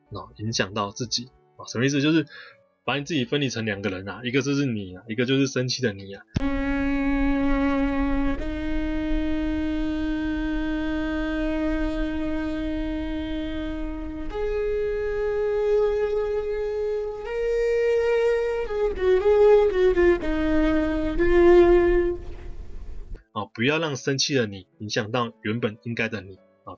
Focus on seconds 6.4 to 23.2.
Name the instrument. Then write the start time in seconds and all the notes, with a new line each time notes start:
viola
6.40 C#4
8.39 D#4
14.30 G#4
17.25 A#4
18.66 G#4
18.96 F#4
19.20 G#4
19.70 F#4
19.94 F4
20.22 D#4
21.17 F4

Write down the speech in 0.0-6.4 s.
哦，影响到自己啊？什么意思？就是把你自己分离成两个人啊，一个就是你啊，一个就是生气的你啊。